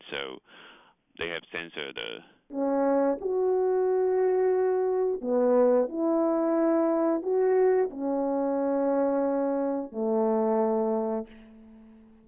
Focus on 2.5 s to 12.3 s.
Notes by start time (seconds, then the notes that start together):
2.50 C#4
3.20 F#4
5.21 B3
5.88 E4
7.22 F#4
7.90 C#4
9.92 A3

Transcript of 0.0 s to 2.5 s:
So they have censored the